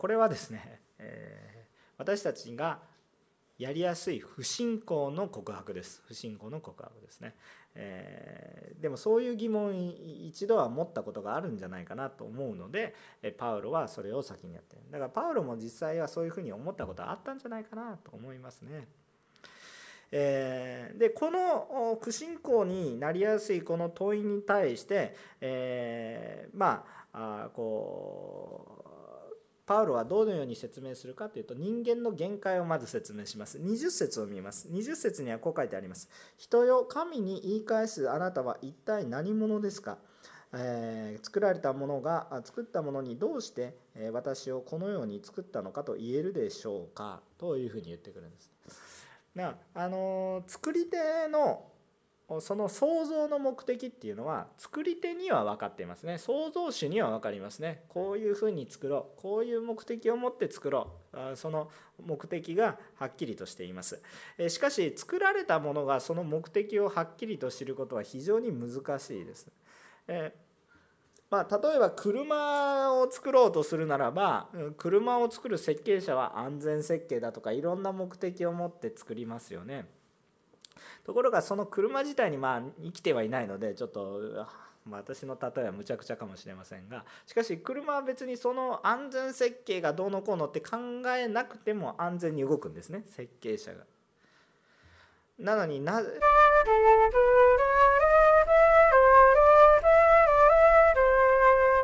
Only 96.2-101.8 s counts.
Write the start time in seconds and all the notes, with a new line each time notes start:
96.20 D5
96.66 A4
97.12 B4
97.57 C#5
97.99 D#5
98.46 E5
98.91 C5
99.34 D5
99.83 E5
100.26 D5
100.49 E5
100.94 C5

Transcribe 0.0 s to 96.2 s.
これはですね、え、私たちがやりやすい不信仰の告白です。不信仰の告白ですね、えー、でもそういう疑問一度は持ったことがあるんじゃないかなと思うのでパウロはそれを先にやってる。だからパウロも実際はそういうふうに思ったことはあったんじゃないかなと思いますね。えー、でこの不信仰になりやすいこの問いに対して、えー、まあこうパウロはどのように説明するかというと人間の限界をまず説明します。20節を見ます。20節にはこう書いてあります。人よ神に言い返すあなたは一体何者ですか？えー、作られたものが作ったものにどうして、私をこのように作ったのかと言えるでしょうか？というふうに言ってくるんです。なあの作り手のその創造の目的っていうのは作り手には分かっていますね。創造主には分かりますね。こういうふうに作ろう。こういう目的を持って作ろう。その目的がはっきりとしています。しかし作られたものがその目的をはっきりと知ることは非常に難しいです。まあ、例えば車を作ろうとするならば車を作る設計者は安全設計だとかいろんな目的を持って作りますよね。ところがその車自体にまあ生きてはいないのでちょっと私の例えはむちゃくちゃかもしれませんがしかし車は別にその安全設計がどうのこうのって考えなくても安全に動くんですね設計者が。なのにな